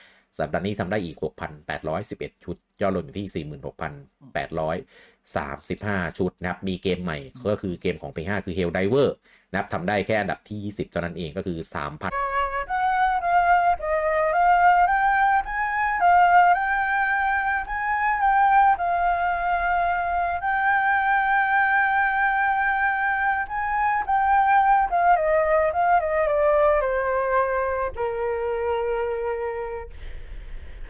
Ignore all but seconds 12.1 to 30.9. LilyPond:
\new Staff \with { instrumentName = "flute" } { \time 4/4 \tempo 4 = 108 cis''4 fis''4 f''4 dis''4 | f''4 g''4 gis''4 f''4 | g''2 gis''4 g''4 | f''2. g''4~ |
g''1~ | g''8 gis''4 g''4. f''8 dis''8~ | dis''8 f''8 dis''8 d''4 c''4.~ | c''8 ais'2.~ ais'8 | }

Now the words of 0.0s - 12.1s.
สัปดาห์นี้ทำได้อีก 6,811 ชุดยอดรวมอยู่ที่ 46,835 ชุดนะครับ มีเกมใหม่ ก็คือเกมของ P5 คือ Helldiver นะครับทำได้แค่อันดับที่ 20 เท่านั้นเองก็คือ